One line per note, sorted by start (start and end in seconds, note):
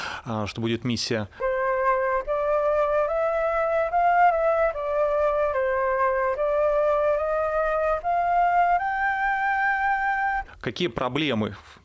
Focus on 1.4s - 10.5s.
1.40 2.22 C5
2.26 3.07 D5
3.07 3.90 E5
3.91 4.31 F5
4.31 4.72 E5
4.73 5.53 D5
5.53 6.35 C5
6.36 7.17 D5
7.17 7.99 D#5
8.02 8.78 F5
8.78 10.42 G5